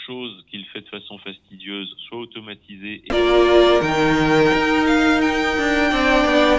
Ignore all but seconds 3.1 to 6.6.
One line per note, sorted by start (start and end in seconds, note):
3.10 3.80 A#3
3.10 3.80 F4
3.10 5.90 A#4
3.10 3.81 D5
3.80 4.51 D#3
3.80 5.90 D#4
3.80 4.85 G5
4.53 5.58 D#4
4.86 5.21 F5
5.21 6.59 G5
5.58 5.92 D4
5.90 6.24 C4
5.90 6.59 D4
5.90 6.59 D5
6.24 6.59 B3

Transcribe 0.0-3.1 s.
choses qu'il fait de façon fastidieuse soit automatisé